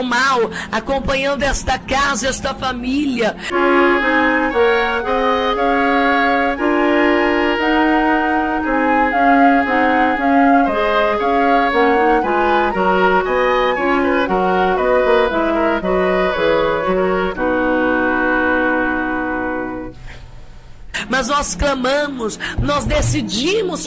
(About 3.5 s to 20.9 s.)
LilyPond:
<<
  \new Staff \with { instrumentName = "flute" } { \time 4/4 \tempo 4 = 117 cis''4 gis''4 fis''2 | f''2 gis''2 | fis''2 gis''4 f''4 | fis''4 f''4 dis''4 f''4 |
fis''4 gis''4 ais''4 gis''4~ | gis''4 fis''4 dis''4 e''4 | dis''4 cis''2 b'4~ | b'1 | }
  \new Staff \with { instrumentName = "oboe" } { \time 4/4 gis'2 cis''4 dis''4 | cis''2 ais'2~ | ais'2 gis'2~ | gis'2 c''4 cis''4~ |
cis''4 b'4 ais'4 dis''4 | cis''8 b'8 ais'4 b'4. ais'8 | b'2~ b'16 ais'8. fis'4~ | fis'1 | }
  \new Staff \with { instrumentName = "clarinet" } { \time 4/4 f'4 dis'4 ais'4 gis'4~ | gis'2 f'2 | dis'2. cis'4 | dis'4 cis'4 gis'2 |
cis'8 dis'8 f'4 fis'2 | f'4 fis'2 e'4 | fis'4 gis'4 fis'4 dis'4~ | dis'1 | }
  \new Staff \with { instrumentName = "bassoon" } { \time 4/4 cis'4 c'4 ais4 c'4 | cis'2 d'2 | dis'2 c'4 cis'4 | c'4 cis'4 gis4 cis'4 |
ais4 gis4 fis4 b4 | cis'4 fis4 b8 ais8 gis4 | fis4 e4 fis4 b,4~ | b,1 | }
>>